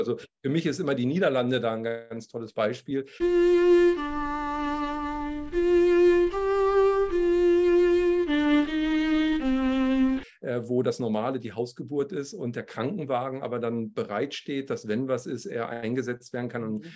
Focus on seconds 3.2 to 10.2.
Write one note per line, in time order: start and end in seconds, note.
3.20 3.96 F4
3.96 5.52 D4
5.52 6.30 F4
6.32 7.10 G4
7.10 8.26 F4
8.26 8.65 D4
8.67 9.39 D#4
9.39 10.17 C4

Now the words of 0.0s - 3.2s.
Ja. Also für mich ist immer die Niederlande da ein ganz tolles Beispiel,